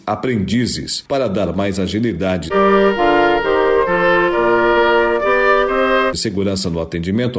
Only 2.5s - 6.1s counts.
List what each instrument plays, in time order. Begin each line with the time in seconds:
2.50 bassoon G3, clarinet G4, oboe A#4, flute D5
2.95 bassoon D3, clarinet F4, flute F5
3.42 bassoon D#3, clarinet G4, flute C5
3.85 bassoon F3, clarinet F4, oboe A4
4.31 bassoon A#2, oboe A#4, flute D5
4.74 bassoon A#3
5.20 bassoon B3, clarinet G4, oboe D5
5.67 bassoon C4, oboe C5, flute D#5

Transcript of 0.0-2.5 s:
aprendizes. Para dar mais agilidade